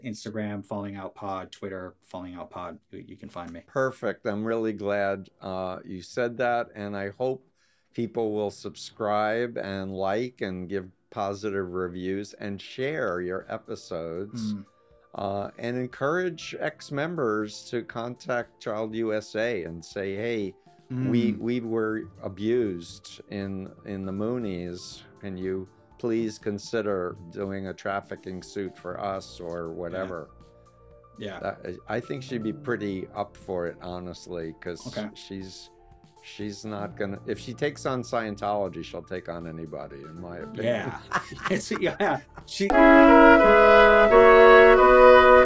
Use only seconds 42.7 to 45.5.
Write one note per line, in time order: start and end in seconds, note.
42.70 43.39 C#4
42.70 43.40 E4
42.70 43.06 G#4
42.70 44.76 E5
43.07 43.38 A#4
43.38 44.09 G#3
43.38 44.09 G#4
43.38 44.07 B4
44.09 44.78 A#3
44.09 45.45 F#4
44.09 44.76 C#5
44.76 45.45 B3
44.76 45.45 B4
44.76 45.45 D#5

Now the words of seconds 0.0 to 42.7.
Instagram Falling Out Pod, Twitter Falling Out Pod. You, you can find me. perfect. I'm really glad uh, you said that, and I hope people will subscribe and like and give positive reviews and share your episodes. Mm. Uh, and encourage ex-members to contact Child USA and say, "Hey, we Mm. we were abused in in the Moonies. Can you please consider doing a trafficking suit for us or whatever?" yeah. That- I think she'd be pretty up for it, honestly, because Okay. she's she's not gonna. If she takes on Scientology, she'll take on anybody, in my opinion. Yeah, yeah. She